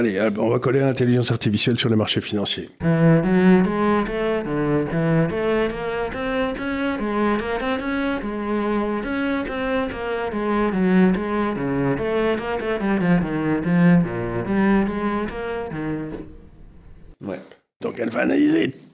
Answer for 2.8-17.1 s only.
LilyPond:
\new Staff \with { instrumentName = "cello" } { \time 4/4 \tempo 4 = 144 e4 fis4 gis4 a4 | d4 e4 a4 ais4 | c'4 cis'4 gis4 ais8 c'8 | cis'4 gis2 cis'4 |
c'4 ais4 gis4 fis4 | gis4 cis4 a4 ais8 a8 | g8 f8 dis4 f4 ais,4 | g4 gis4 ais4 dis4 | }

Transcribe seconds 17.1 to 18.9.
Ouais. Donc elle va analyser